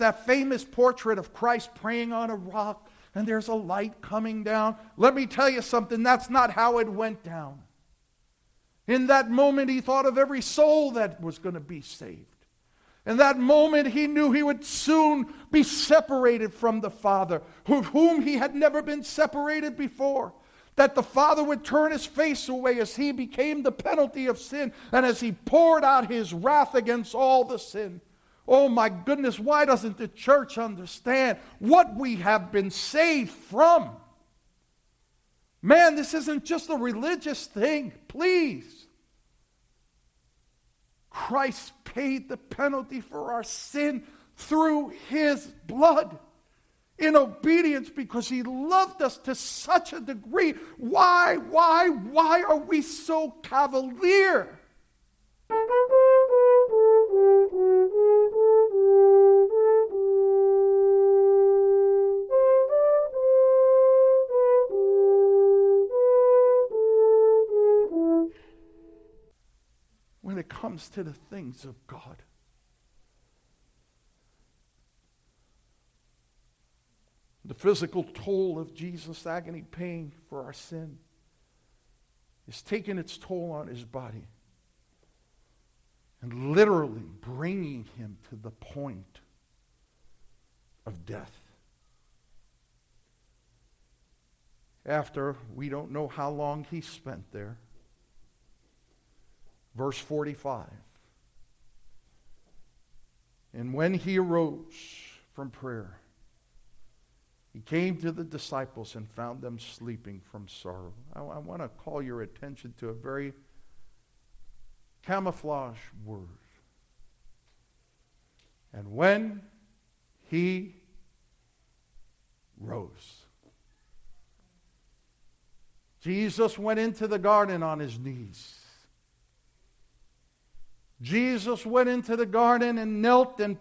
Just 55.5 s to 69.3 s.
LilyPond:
\new Staff \with { instrumentName = "horn" } { \time 4/4 \tempo 4 = 150 a'8 b'8 c''4 b'4 a'4 | g'4 fis'4 gis'4 a'4 | g'2 a'4 g'4~ | g'1~ |
g'4 c''4 d''4 c''4~ | c''2 b'4 g'4~ | g'2 b'2 | a'2 gis'4 e'4 | }